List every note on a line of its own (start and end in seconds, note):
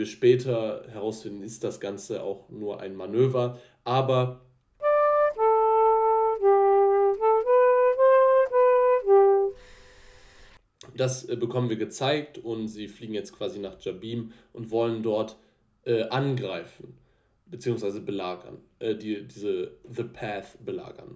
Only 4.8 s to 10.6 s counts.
4.80 5.33 D5
5.35 6.38 A4
6.38 7.17 G4
7.17 7.43 A4
7.43 7.96 B4
7.96 8.48 C5
8.50 9.02 B4
9.02 9.54 G4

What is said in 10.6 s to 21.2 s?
das äh, bekommen wir gezeigt und sie fliegen jetzt quasi nach Jabim und wollen dort äh, angreifen beziehungsweise belagern, äh, die, diese The Path belagern.